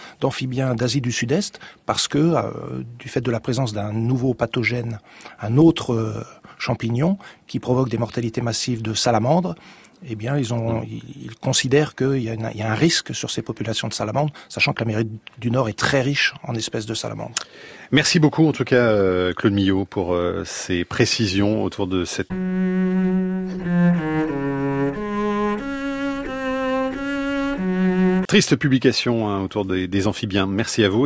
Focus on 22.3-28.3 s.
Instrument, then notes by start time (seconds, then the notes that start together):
cello
22.30 F#3
23.64 F3
23.97 D#3
24.28 C#3
24.94 G#3
25.58 C#4
26.26 C4
26.94 C#4
27.57 F#3